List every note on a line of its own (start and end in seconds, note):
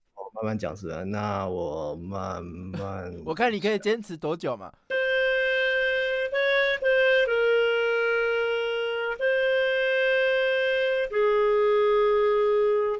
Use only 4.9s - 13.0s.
4.90 6.30 C5
6.31 6.79 C#5
6.81 7.26 C5
7.26 9.17 A#4
9.19 11.09 C5
11.10 12.99 G#4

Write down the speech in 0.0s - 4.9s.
哦，慢慢讲是吧？那我慢慢。我看你可以坚持多久嘛？